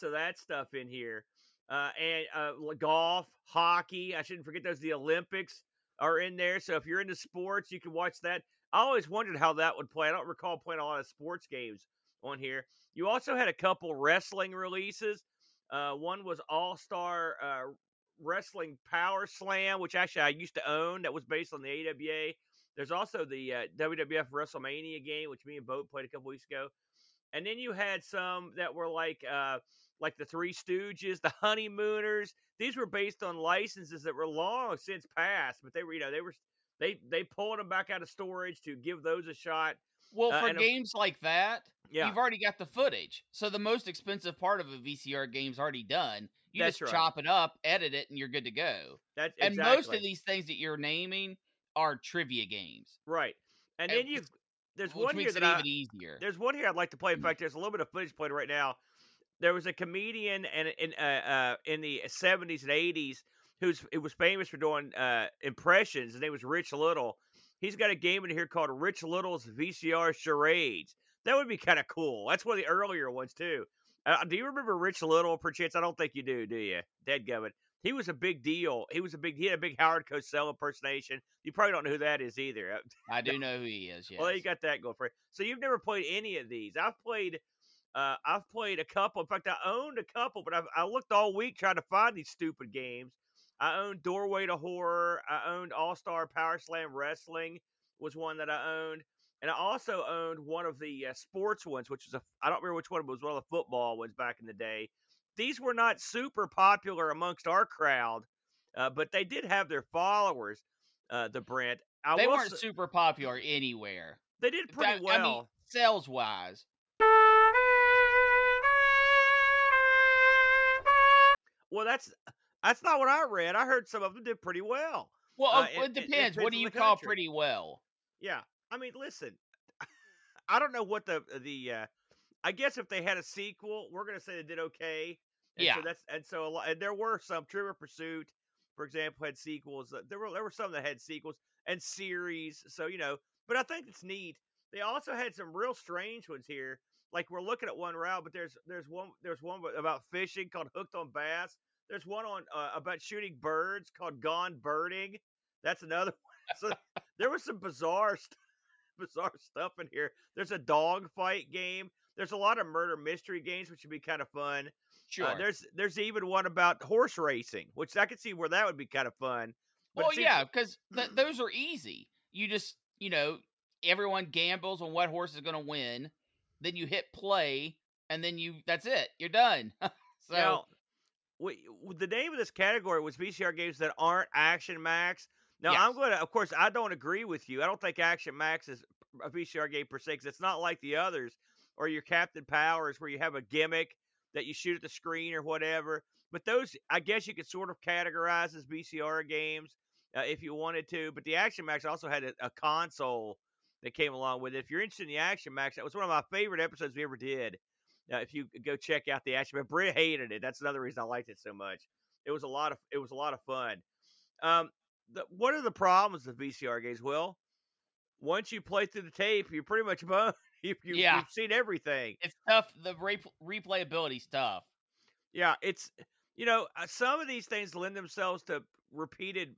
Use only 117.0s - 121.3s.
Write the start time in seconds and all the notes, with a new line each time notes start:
117.00 A4
117.53 B4
118.62 C#5
119.71 C5
120.85 C#5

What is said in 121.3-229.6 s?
Well, that's that's not what I read. I heard some of them did pretty well. Well, Uh, it- it, it- it depends. what do you call country. pretty well? Yeah, I mean, listen, I don't know what the the. Uh, I guess if they had a sequel, we're gonna say they did okay. And Yeah. So that's and so a lot, and there were some. Trivial Pursuit, for example, had sequels. Uh, There were there were some that had sequels and series. So you know, but I think it's neat. They also had some real strange ones here. Like we're looking at one route, but there's there's one there's one about fishing called Hooked on Bass. There's one on uh, about shooting birds called Gone Birding. That's another one. So there was some bizarre st- bizarre stuff in here. There's a dog fight game. There's a lot of murder mystery games, which would be kind of fun. Sure. Uh, there's there's even one about horse racing, which I could see where that would be kind of fun. But well, yeah, because th- those are easy. You just, you know, everyone gambles on what horse is going to win. Then you hit play, and then you that's it. You're done. so Now, we, the name of this category was VCR games that aren't Action Max. Now, I'm going to, of course, I don't agree with you. I don't think Action Max is a VCR game per se because it's not like the others or your Captain Powers where you have a gimmick that you shoot at the screen or whatever. But those, I guess you could sort of categorize as VCR games uh, if you wanted to. But the Action Max also had a, a console that came along with it. If you're interested in the Action Max, that was one of my favorite episodes we ever did. Uh, if you go check out the action, but Britt hated it. That's another reason I liked it so much. It was a lot of it was a lot of fun. Um, the, what are the problems with VCR games? Well, once you play through the tape, you're pretty much boned. You, Yeah. You've seen everything. it's tough. The re- replayability stuff. Yeah, it's you know uh, some of these things lend themselves to repeated